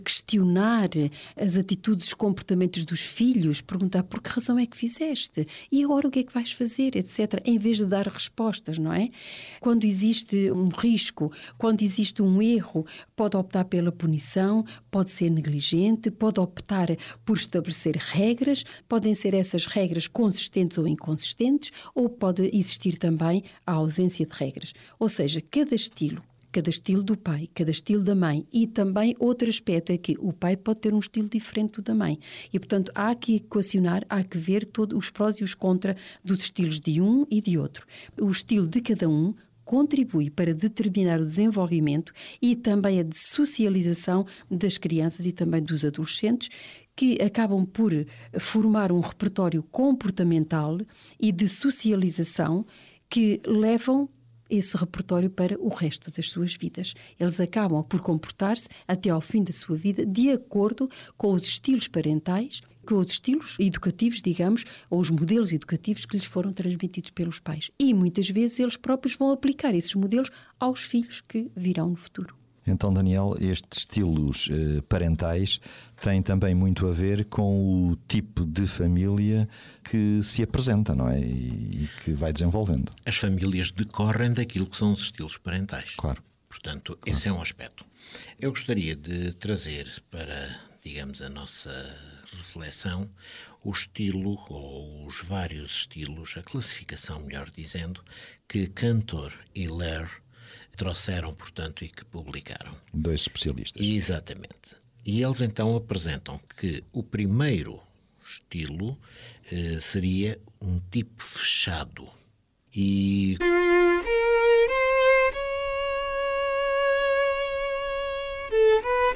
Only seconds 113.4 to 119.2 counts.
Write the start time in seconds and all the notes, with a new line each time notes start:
113.40 F4
114.05 A#4
114.68 C5
115.33 C#5
118.50 A4
118.83 B4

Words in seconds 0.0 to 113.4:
questionar as atitudes e comportamentos dos filhos, perguntar por que razão é que fizeste e agora o que é que vais fazer, etc., em vez de dar respostas, não é? Quando existe um risco, quando existe um erro, pode optar pela punição, pode ser negligente, pode optar por estabelecer regras, podem ser essas regras consistentes ou inconsistentes, ou pode existir também a ausência de regras. Ou seja, cada estilo cada estilo do pai, cada estilo da mãe. E também outro aspecto é que o pai pode ter um estilo diferente do da mãe. E, portanto, há que equacionar, há que ver todos os prós e os contra dos estilos de um e de outro. O estilo de cada um contribui para determinar o desenvolvimento e também a socialização das crianças e também dos adolescentes, que acabam por formar um repertório comportamental e de socialização que levam esse repertório para o resto das suas vidas. Eles acabam por comportar-se até ao fim da sua vida de acordo com os estilos parentais, com os estilos educativos, digamos, ou os modelos educativos que lhes foram transmitidos pelos pais. E muitas vezes eles próprios vão aplicar esses modelos aos filhos que virão no futuro. Então, Daniel, estes estilos eh, parentais têm também muito a ver com o tipo de família que se apresenta, não é? E, e que vai desenvolvendo. As famílias decorrem daquilo que são os estilos parentais. Claro. Portanto, claro. esse é um aspecto. Eu gostaria de trazer para, digamos, a nossa reflexão o estilo, ou os vários estilos, a classificação, melhor dizendo, que Cantor e Lair trouxeram, portanto, e que publicaram. Dois especialistas. Exatamente. E eles então apresentam que o primeiro estilo eh, seria um tipo fechado. E